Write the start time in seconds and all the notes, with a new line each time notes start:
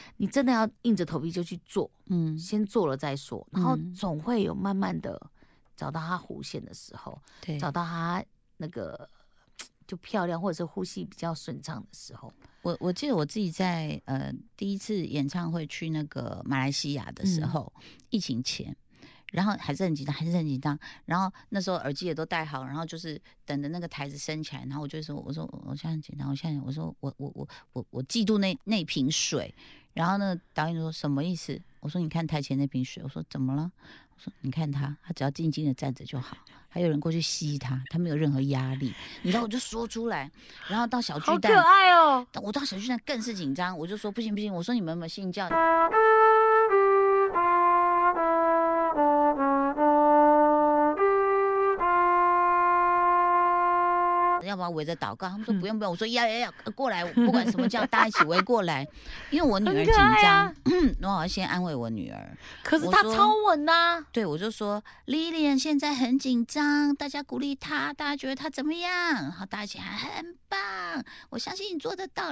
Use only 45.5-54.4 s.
45.50 E4
45.92 A4
46.69 G4
47.34 F4
48.15 E4
48.95 D4
49.35 C#4
49.75 D4
50.96 G4
51.79 F4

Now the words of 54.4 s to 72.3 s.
要不要围着祷告？他们说不用不用，我说要要要呃过来， 不管什么教，大家一起围过来。因为我女儿紧张啊，我要先安慰我女儿。可是我说他超稳呐、对，我就说 Lilian 现在很紧张，大家鼓励她，大家觉得她怎么样？好，大家一起喊很棒，我相信你做得到。